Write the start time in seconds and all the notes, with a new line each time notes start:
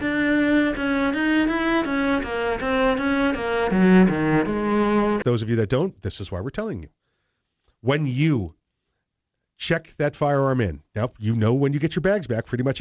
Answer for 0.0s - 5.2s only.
0.00 D4
0.76 C#4
1.13 D#4
1.47 E4
1.85 C#4
2.23 A#3
2.60 C4
2.97 C#4
3.34 A#3
3.70 F#3
4.08 D#3
4.45 G#3